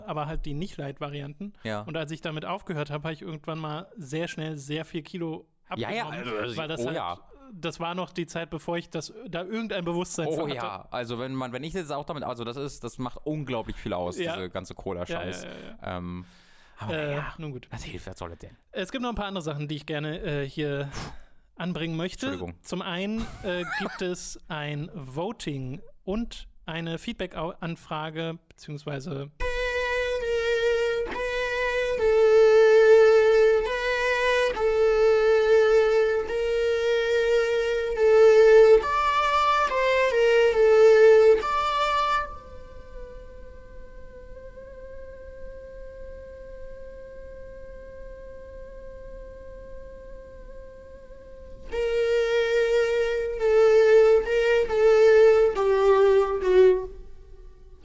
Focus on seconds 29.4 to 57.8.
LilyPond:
\new Staff \with { instrumentName = "viola" } { \time 4/4 \tempo 4 = 70 b'4 ais'4 b'4 a'4~ | a'4 b'4 a'2 | ais'2 a'4 d''4 | c''8 ais'8 a'4 d''4 c''4~ |
c''1~ | c''1~ | c''2 ais'2 | a'4 ais'8 a'4 g'4 fis'8 | }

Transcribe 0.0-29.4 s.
aber halt die Nicht-Light-Varianten. Ja. Und als ich damit aufgehört habe, habe ich irgendwann mal sehr schnell sehr viel Kilo Ja, abgenommen. ja, also, also, weil das oh halt, ja. das war noch die Zeit, bevor ich das da irgendein Bewusstsein Oh hatte. ja, also wenn man, wenn ich jetzt auch damit, also das ist, das macht unglaublich viel aus, Ja. diese ganze Cola-Scheiß. Ja, ja, Ähm, aber Äh, ja, Nun gut. was hilft, was soll das denn? Es gibt noch ein paar andere Sachen, die ich gerne äh, hier anbringen möchte. Entschuldigung. Zum einen äh, gibt es ein Voting und eine Feedback-Anfrage bzw.